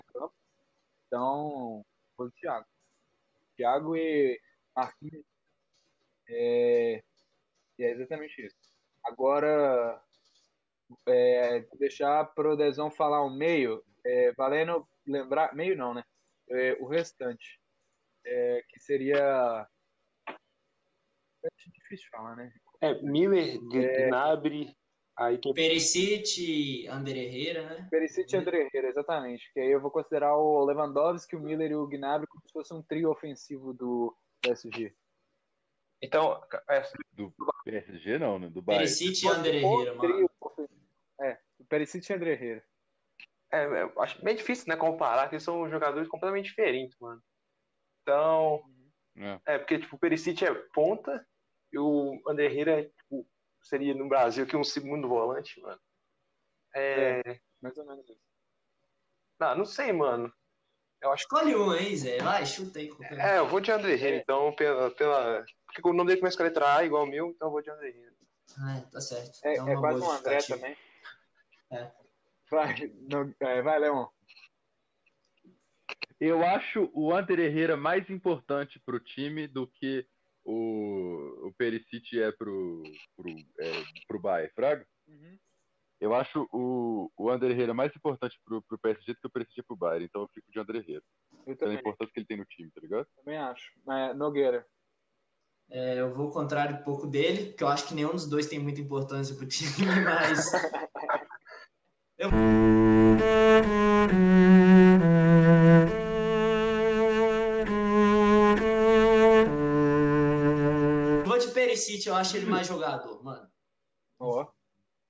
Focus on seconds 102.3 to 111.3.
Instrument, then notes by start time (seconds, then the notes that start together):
cello
102.31 A2
103.18 A3
103.64 G#3
104.10 F#3
104.99 E3
105.87 A3
107.67 G#3
108.58 A3
109.46 D3